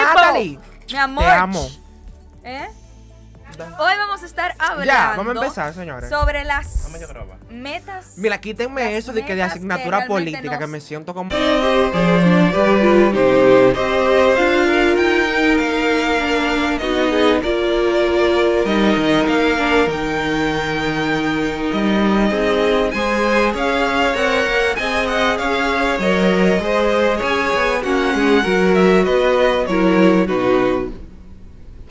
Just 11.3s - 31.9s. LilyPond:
<<
  \new Staff \with { instrumentName = "violin" } { \time 4/4 \tempo 4 = 98 dis''4 d''2 c''4 | dis''4 f''4 g''4 f''4~ | f''4 dis''4 d''2 | dis''4 f''4 g''2~ |
g''4 dis''2 gis''4 | f''4 fis''4 gis''8 fis''8 f''4 | dis''2 gis''4 fis''4~ | fis''8 e''8 dis''4 cis''4 b'4 | }
  \new Staff \with { instrumentName = "violin" } { \time 4/4 d''8 c''4. b'4 g'4 | c''4. ais'2~ ais'8~ | ais'4 fis'8 gis'8 ais'2~ | ais'1~ |
ais'2 gis'4 c''4 | cis''2 dis''4 cis''4~ | cis''4 c''4 cis''4 fis'8 gis'8 | ais'4 b'4 ais'4 fis'4 | }
  \new Staff \with { instrumentName = "viola" } { \time 4/4 dis'8 g'8 gis'8 d'8 g'8 f'8 dis'4 | g'4 f'4. dis'4. | d'4 dis'4 f'2 | dis'4. d'8 dis'2~ |
dis'2. gis'4~ | gis'4 ais'4 gis'2 | ais'4 gis'2 cis'4 | fis'2 e'4 dis'4 | }
  \new Staff \with { instrumentName = "cello" } { \time 4/4 c'4 f4 g4 c4 | c'4 d'4 dis'4 ais4~ | ais4 b4 ais2 | g8 dis8 ais4 dis2~ |
dis4 g4 c'4 gis4 | cis'4 c'8 ais8 c'4 cis'4 | fis4 gis4 cis'8 b8 ais8 gis8 | fis4 b4 fis4 b,4 | }
>>